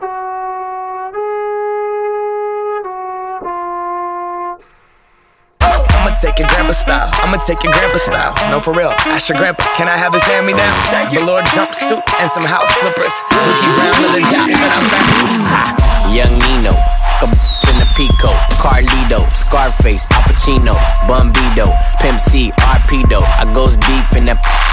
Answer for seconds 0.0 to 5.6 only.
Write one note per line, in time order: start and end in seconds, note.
0.00 1.13 F#4
1.13 2.83 G#4
2.83 3.41 F#4
3.43 4.58 F4